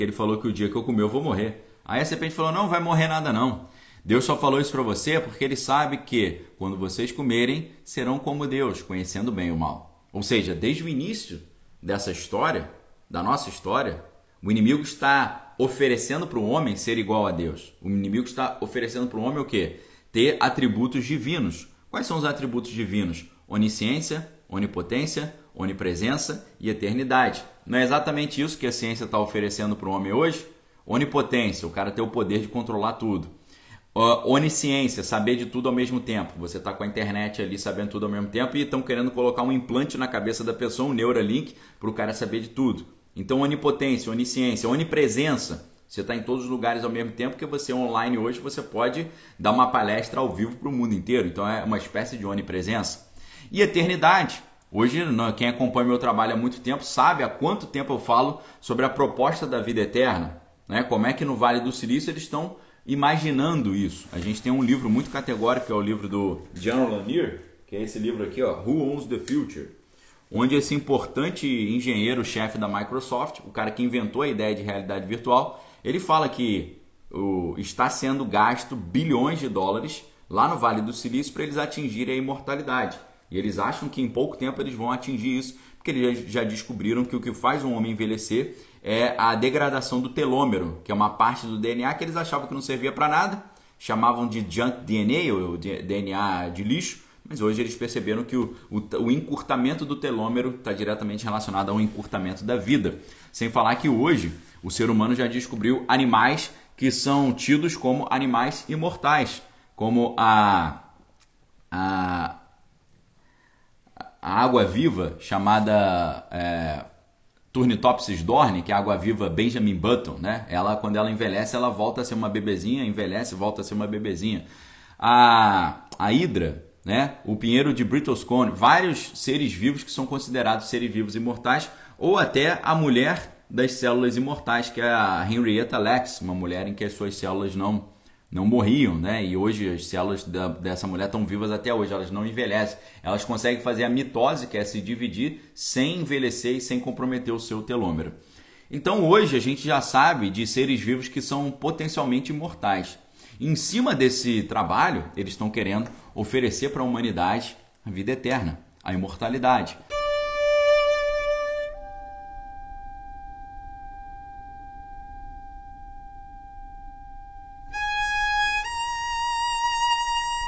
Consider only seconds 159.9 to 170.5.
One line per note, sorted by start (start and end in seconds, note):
159.90 161.73 D5
161.73 167.73 G5
167.73 168.64 G#5
168.64 170.48 A#5